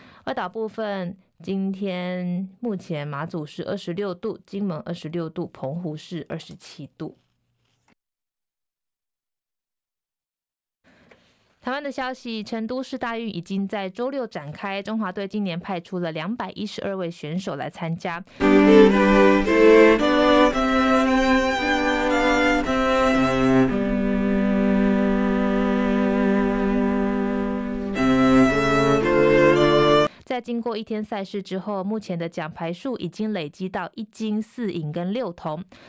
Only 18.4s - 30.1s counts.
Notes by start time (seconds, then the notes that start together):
18.40 G3 B3 D4 G4
18.65 C4 A4
18.89 D4 G4 B4
19.45 A3 E4 A4 C5
19.97 B3 D4 G4 D5
20.51 C4 E5
21.06 G5
21.56 B3 D4
22.09 F5
22.64 C4 E5
23.15 C3
23.68 G3 B3 D5
27.95 C3 C4 E5
28.48 C#3 A3
29.01 D3 F4 C5
29.55 D5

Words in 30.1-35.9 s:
在经过一天赛事之后，目前的奖牌数已经累积到一金四银跟六铜。